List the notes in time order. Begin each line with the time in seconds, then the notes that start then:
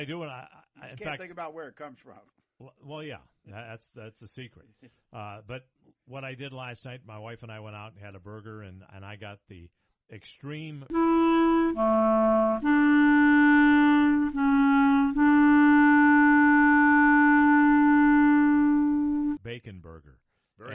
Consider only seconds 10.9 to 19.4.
10.90 E4
11.74 A3
12.62 D4
14.31 C#4
15.13 D4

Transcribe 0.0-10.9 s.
I do when I, I You can't fact, think about where it comes from. Well- Well, yeah, that's that's a secret. Uh, but what I did last night, my wife and I went out and had a burger, and and I got the extreme